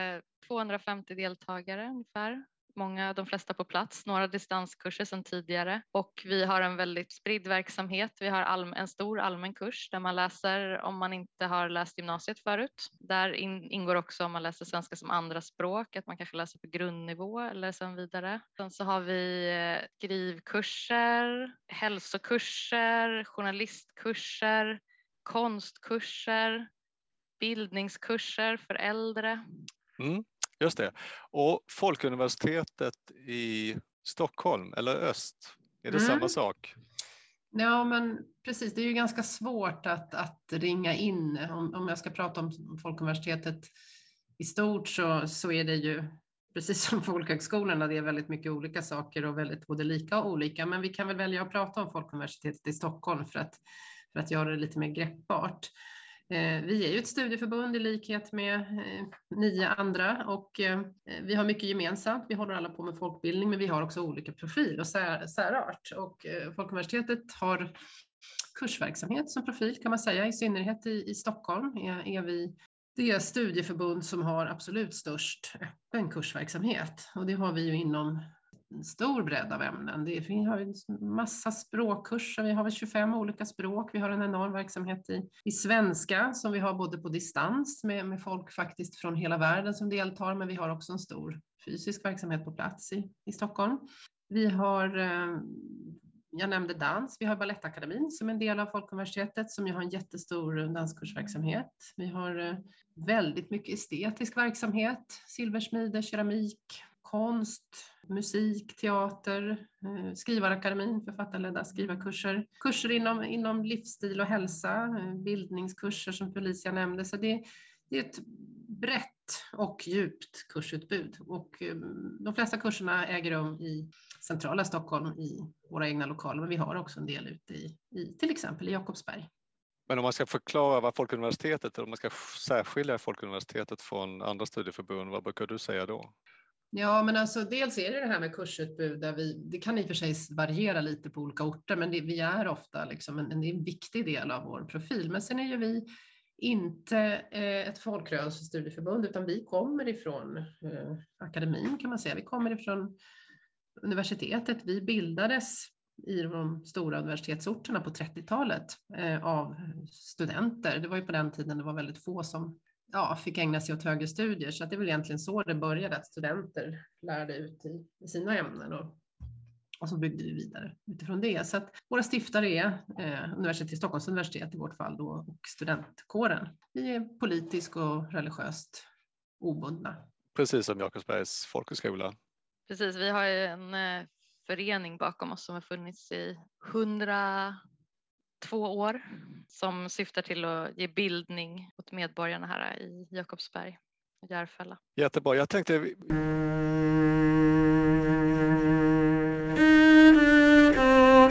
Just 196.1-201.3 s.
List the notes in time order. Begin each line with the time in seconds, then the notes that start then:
196.10 D#3
199.56 D#4
200.14 D4
200.76 C4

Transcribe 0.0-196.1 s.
eh, 250 deltagare ungefär många, de flesta på plats, några distanskurser sedan tidigare och vi har en väldigt spridd verksamhet. Vi har en stor allmän kurs där man läser om man inte har läst gymnasiet förut. Där in, ingår också om man läser svenska som andraspråk, att man kanske läser på grundnivå eller sen vidare. Sen så har vi eh, skrivkurser, hälsokurser, journalistkurser, konstkurser, bildningskurser för äldre. Mm. Just det. Och Folkuniversitetet i Stockholm eller öst, är det mm. samma sak? Ja, men precis. Det är ju ganska svårt att, att ringa in. Om, om jag ska prata om Folkuniversitetet i stort så, så är det ju precis som folkhögskolorna, det är väldigt mycket olika saker och väldigt både lika och olika. Men vi kan väl välja att prata om Folkuniversitetet i Stockholm för att, för att göra det lite mer greppbart. Eh, vi är ju ett studieförbund i likhet med eh, nio andra och eh, vi har mycket gemensamt. Vi håller alla på med folkbildning, men vi har också olika profil och sär, särart. Och Folkuniversitetet har kursverksamhet som profil kan man säga, i synnerhet i, i Stockholm är, är vi det studieförbund som har absolut störst öppen kursverksamhet och det har vi ju inom en stor bredd av ämnen. Det, vi har en massa språkkurser, vi har väl 25 olika språk, vi har en enorm verksamhet i, i svenska som vi har både på distans med, med folk faktiskt från hela världen som deltar, men vi har också en stor fysisk verksamhet på plats i, i Stockholm. Vi har eh, jag nämnde dans. Vi har Balettakademin som är en del av Folkuniversitetet som ju har en jättestor danskursverksamhet. Vi har eh, väldigt mycket estetisk verksamhet, silversmide, keramik, konst, musik, teater, eh, Skrivarakademin, författarledda skrivarkurser, kurser inom, inom livsstil och hälsa, eh, bildningskurser som Felicia nämnde. Så det, det är ett brett och djupt kursutbud och eh, de flesta kurserna äger rum i centrala Stockholm i våra egna lokaler, men vi har också en del ute i, i till exempel i Jakobsberg. Men om man ska förklara vad Folkuniversitetet, om man ska särskilja Folkuniversitetet från andra studieförbund, vad brukar du säga då? Ja, men alltså dels är det det här med kursutbud där vi, det kan i och för sig variera lite på olika orter, men det, vi är ofta liksom en, en, en viktig del av vår profil. Men sen är ju vi inte eh, ett folkrörelsestudieförbund, utan vi kommer ifrån eh, akademin kan man säga. Vi kommer ifrån universitetet. Vi bildades i de stora universitetsorterna på 30-talet eh, av studenter. Det var ju på den tiden det var väldigt få som ja, fick ägna sig åt högre studier, så det är väl egentligen så det började, att studenter lärde ut i, i sina ämnen och, och så byggde vi vidare utifrån det. Så att våra stiftare är eh, universitet, Stockholms universitet i vårt fall då, och studentkåren. Vi är politiskt och religiöst obundna. Precis som Jakobsbergs folkhögskola. Precis, vi har ju en eh, förening bakom oss som har funnits i hundra två år som syftar till att ge bildning åt medborgarna här i Jakobsberg och Järfälla. Jättebra. Jag tänkte,